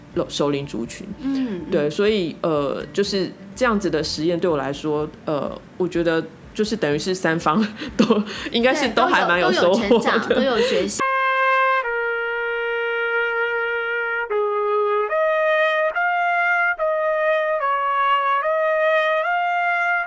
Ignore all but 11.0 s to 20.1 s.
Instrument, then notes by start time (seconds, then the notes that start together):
trumpet
11.00 C5
11.83 A#4
14.30 G#4
15.08 D#5
15.94 F5
16.78 D#5
17.60 C#5
18.42 D#5
19.23 F5